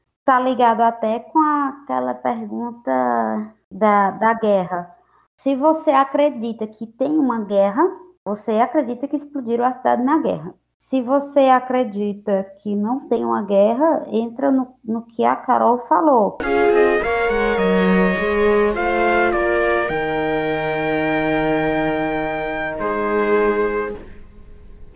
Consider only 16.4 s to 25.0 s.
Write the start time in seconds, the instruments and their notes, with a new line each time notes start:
16.40 cello C#4, horn F4, viola G#4, trumpet F5
16.69 cello C4, trumpet D#5
17.00 cello A#3, horn A#4, viola C#5, trumpet F5
17.29 cello G#3, trumpet F#5
17.57 cello F#3, trumpet D#5
18.17 cello G#3, horn G#4
18.73 cello A3, horn F4, viola C5, trumpet F5
19.32 cello A#3, viola A#4, trumpet D5
19.88 cello D#3, horn D#4, trumpet G5
22.78 cello G#3, viola G#4, trumpet C5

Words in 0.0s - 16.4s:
está ligado até com aquela pergunta da, da guerra. Se você acredita que tem uma guerra, você acredita que explodiram a cidade na guerra. Se você acredita que não tem uma guerra, entra no, no que a Carol falou,